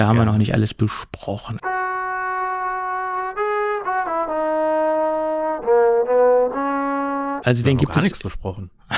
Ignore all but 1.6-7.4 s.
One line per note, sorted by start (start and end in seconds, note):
1.63 3.36 F#4
3.36 3.81 G#4
3.84 4.06 F#4
4.06 4.28 E4
4.28 5.62 D#4
5.63 6.05 A#3
6.05 6.50 B3
6.53 7.42 C#4